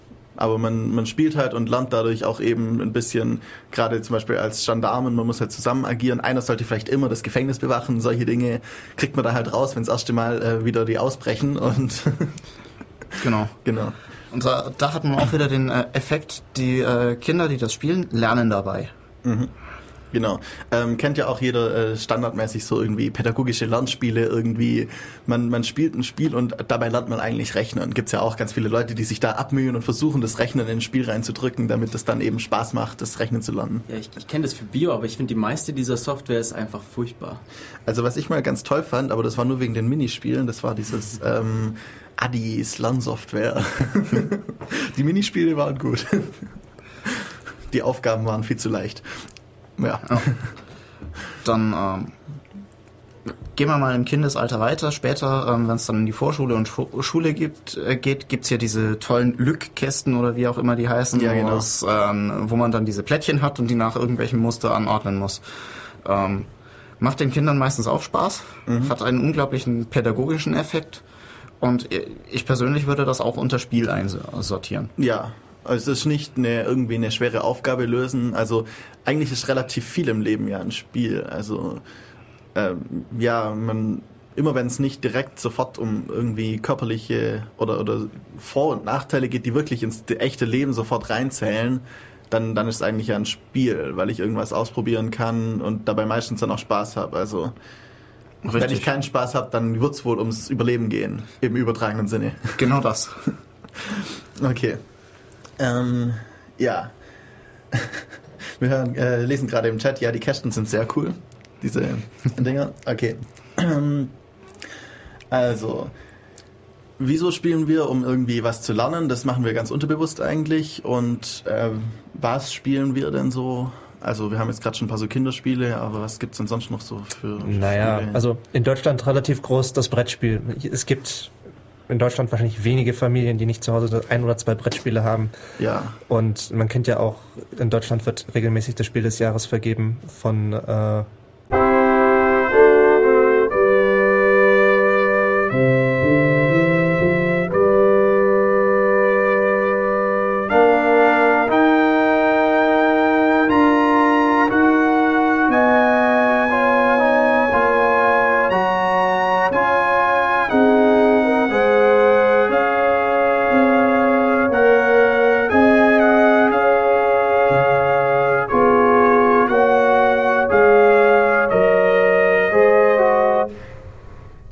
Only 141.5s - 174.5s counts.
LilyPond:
<<
  \new Staff \with { instrumentName = "trumpet" } { \time 4/4 \tempo 4 = 60 c''2 d''2 | e''2 d''2~ | d''4 f''4 g''2 | ais''4 fis''4 gis''2~ |
gis''4 ais''4 gis''4 fis''4~ | fis''4 f''2 fis''4 | gis''8 fis''8 f''2 cis''4 | fis''4 f''4 dis''2 | }
  \new Staff \with { instrumentName = "horn" } { \time 4/4 g'4 fis'4 b'2 | c''2 b'2~ | b'4 ais'2.~ | ais'2 dis''4 cis''4~ |
cis''2. gis'8. ais'16 | c''4 cis''2. | dis''4 cis''2 gis'4 | cis''2. c''4 | }
  \new Staff \with { instrumentName = "trombone" } { \time 4/4 e'4 d'8 c'8 g'2~ | g'1~ | g'4 d'4 dis'2 | f'4 fis'2 f'8 dis'8 |
f'4 fis'4 f'4 dis'4 | gis'2. ais'4 | gis'2. f'4 | fis'4 gis'4 ais'4 gis'8 fis'8 | }
  \new Staff \with { instrumentName = "tuba" } { \time 4/4 c'4 a4 g2 | c8 d8 e8 f8 g2~ | g4 ais4 dis'2 | d'4 dis'4 b2 |
ais4 fis4 cis'4 c'4 | gis4 cis'4 c'4 ais4 | c'4 cis'4 cis4 b4 | ais4 gis4 fis4 gis4 | }
>>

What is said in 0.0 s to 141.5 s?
aber man, man spielt halt und lernt dadurch auch eben ein bisschen, gerade zum Beispiel als Gendarmen, man muss halt zusammen agieren. Einer sollte vielleicht immer das Gefängnis bewachen, solche Dinge kriegt man da halt raus, wenn das erste Mal äh, wieder die ausbrechen und genau. genau. Und da, da hat man auch wieder den äh, Effekt, die äh, Kinder, die das spielen, lernen dabei. Mhm. Genau. Ähm, kennt ja auch jeder äh, standardmäßig so irgendwie pädagogische Lernspiele, irgendwie, man, man spielt ein Spiel und dabei lernt man eigentlich rechnen. Gibt's ja auch ganz viele Leute, die sich da abmühen und versuchen, das Rechnen in ein Spiel reinzudrücken, damit es dann eben Spaß macht, das Rechnen zu lernen. Ja, ich, ich kenne das für Bio, aber ich finde, die meiste dieser Software ist einfach furchtbar. Also was ich mal ganz toll fand, aber das war nur wegen den Minispielen, das war dieses ähm, Addis Lernsoftware. die Minispiele waren gut. Die Aufgaben waren viel zu leicht. Ja. ja. Dann ähm, gehen wir mal im Kindesalter weiter. Später, ähm, wenn es dann in die Vorschule und Schu Schule gibt, äh, geht, gibt's ja diese tollen Lückkästen oder wie auch immer die heißen, ja, genau. aus, ähm, wo man dann diese Plättchen hat und die nach irgendwelchem Muster anordnen muss. Ähm, macht den Kindern meistens auch Spaß, mhm. hat einen unglaublichen pädagogischen Effekt. Und ich persönlich würde das auch unter Spiel einsortieren. Ja, also es ist nicht eine, irgendwie eine schwere Aufgabe lösen. Also eigentlich ist relativ viel im Leben ja ein Spiel. Also ähm, ja, man immer wenn es nicht direkt sofort um irgendwie körperliche oder, oder Vor- und Nachteile geht, die wirklich ins echte Leben sofort reinzählen, dann, dann ist es eigentlich ja ein Spiel, weil ich irgendwas ausprobieren kann und dabei meistens dann auch Spaß habe. Also Richtig. wenn ich keinen Spaß habe, dann wird es wohl ums Überleben gehen, im übertragenen Sinne. Genau das. okay. Ähm, ja. Wir hören, äh, lesen gerade im Chat, ja, die Kästen sind sehr cool. Diese Dinger. Okay. Also, wieso spielen wir, um irgendwie was zu lernen? Das machen wir ganz unterbewusst eigentlich. Und äh, was spielen wir denn so? Also wir haben jetzt gerade schon ein paar so Kinderspiele, aber was gibt es denn sonst noch so für Naja, Spiele? also in Deutschland relativ groß das Brettspiel. Es gibt in Deutschland wahrscheinlich wenige Familien, die nicht zu Hause ein oder zwei Brettspiele haben. Ja. Und man kennt ja auch, in Deutschland wird regelmäßig das Spiel des Jahres vergeben von äh,